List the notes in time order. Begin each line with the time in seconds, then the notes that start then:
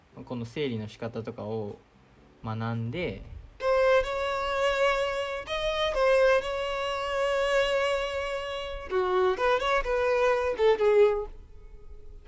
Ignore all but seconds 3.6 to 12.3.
3.60 C5
4.03 C#5
5.47 D#5
5.94 C5
6.41 C#5
8.90 F#4
9.37 B4
9.60 C#5
9.84 B4
10.57 A4
10.78 G#4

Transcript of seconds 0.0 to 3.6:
この整理の仕方とかを学んで